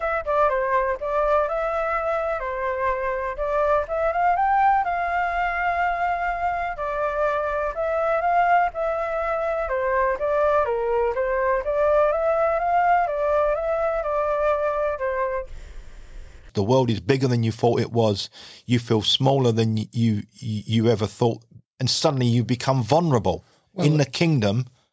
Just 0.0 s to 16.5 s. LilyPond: \new Staff \with { instrumentName = "flute" } { \time 4/4 \tempo 4 = 124 e''8 d''8 c''4 d''4 e''4~ | e''4 c''2 d''4 | e''8 f''8 g''4 f''2~ | f''2 d''2 |
e''4 f''4 e''2 | c''4 d''4 ais'4 c''4 | d''4 e''4 f''4 d''4 | e''4 d''2 c''4 | }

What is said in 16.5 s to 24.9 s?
The world is bigger than you thought it was. You feel smaller than you, you, you ever thought. And suddenly you become vulnerable in the kingdom.